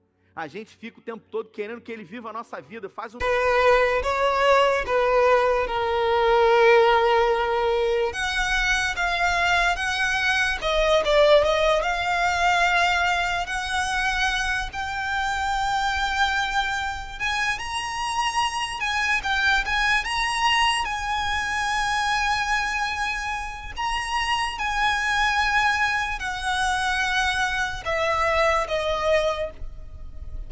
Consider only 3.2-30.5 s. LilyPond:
\new Staff \with { instrumentName = "violin" } { \time 4/4 \tempo 4 = 73 b'4 cis''4 b'4 ais'4~ | ais'2 fis''4 f''4 | fis''4 dis''8 d''8 dis''8 f''4.~ | f''8 fis''4. g''2~ |
g''4 gis''8 ais''4. gis''8 g''8 | gis''8 ais''4 gis''2~ gis''8~ | gis''4 ais''4 gis''2 | fis''2 e''4 dis''4 | }